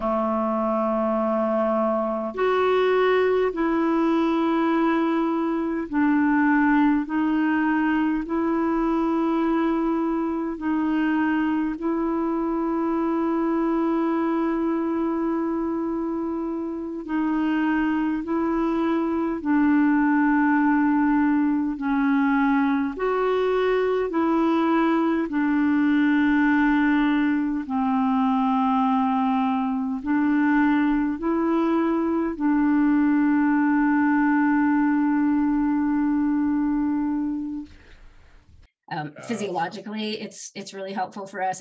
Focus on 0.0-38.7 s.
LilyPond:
\new Staff \with { instrumentName = "clarinet" } { \time 4/4 \tempo 4 = 51 a2 fis'4 e'4~ | e'4 d'4 dis'4 e'4~ | e'4 dis'4 e'2~ | e'2~ e'8 dis'4 e'8~ |
e'8 d'2 cis'4 fis'8~ | fis'8 e'4 d'2 c'8~ | c'4. d'4 e'4 d'8~ | d'1 | }